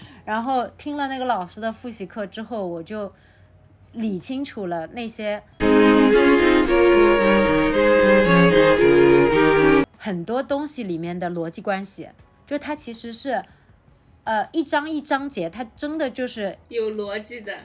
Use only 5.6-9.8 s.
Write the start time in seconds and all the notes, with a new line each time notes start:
5.60 G#3 C4 D#4 G#4
6.12 C#4 F4
6.39 C4 D#4
6.65 A#3 F4 A#4 C#5
6.94 G#3
7.18 G3 D#4
7.47 D#3
7.71 G#3 G#4 C5
8.01 G3
8.25 F3 C#4 C#5
8.49 D#3 D#4 C5
8.76 C#3 F4 A#4
9.29 D#3 D#4 G4
9.59 C#4